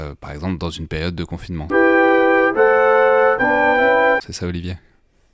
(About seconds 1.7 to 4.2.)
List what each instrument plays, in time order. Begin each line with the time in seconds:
1.70 tuba E4, trombone G4, horn B4, trumpet G5
2.54 tuba A3, trombone A4, horn C5, trumpet F#5
3.38 tuba B3, trombone D4, horn B4, trumpet G5
3.76 tuba C#4, trombone E4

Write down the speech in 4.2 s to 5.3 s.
C'est ça, Olivier?